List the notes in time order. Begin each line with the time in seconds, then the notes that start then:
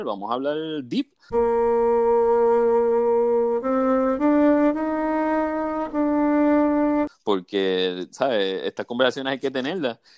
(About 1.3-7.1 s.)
1.31 A#3
3.61 C4
4.18 D4
4.74 D#4
5.92 D4